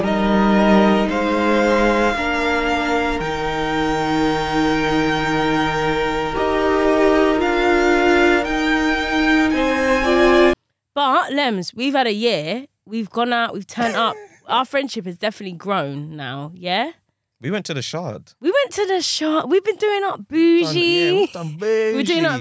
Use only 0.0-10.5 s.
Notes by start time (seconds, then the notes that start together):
0.00 G3 D#4 A#4 D#5
1.09 G#3 C5 F5
2.14 A#3 D4 A#4
3.19 D#3 D#4 G5
6.33 D#4 G4 D#5
7.37 D4 F4 F5
8.43 D#4 G5
9.50 C4 C5 G#5
10.03 F4 D5